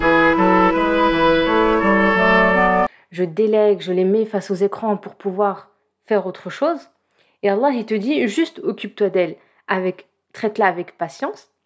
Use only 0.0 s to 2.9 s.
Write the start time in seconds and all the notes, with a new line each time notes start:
0.00 E3 E4 G#4 B4
0.36 F#3 A4
0.73 G#3 B4
1.11 E3
1.44 A3 C#5
1.78 G3 A4
2.14 F#3 A3 D5
2.54 B3